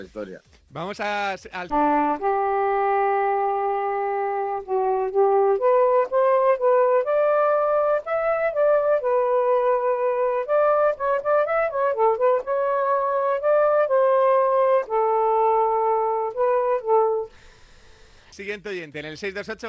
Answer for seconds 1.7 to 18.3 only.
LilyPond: \new Staff \with { instrumentName = "saxophone" } { \time 4/4 \tempo 4 = 123 d'4 g'2.~ | g'2 fis'4 g'4 | b'4 c''4 b'4 d''4~ | d''4 e''4 d''4 b'4~ |
b'2 d''4 cis''8 d''8 | e''8 cis''8 a'8 b'8 cis''2 | d''4 c''2 a'4~ | a'2 b'4 a'4 | }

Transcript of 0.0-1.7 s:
historia. Vamos al